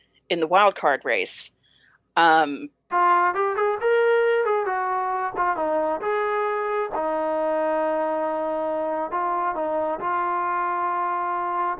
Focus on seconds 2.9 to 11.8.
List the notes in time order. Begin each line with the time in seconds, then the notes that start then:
2.91 F4
3.34 G4
3.55 G#4
3.80 A#4
4.44 G#4
4.66 F#4
5.36 F4
5.56 D#4
6.01 G#4
6.94 D#4
9.11 F4
9.55 D#4
10.00 F4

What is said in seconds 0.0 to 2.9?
in the wild card race. Um,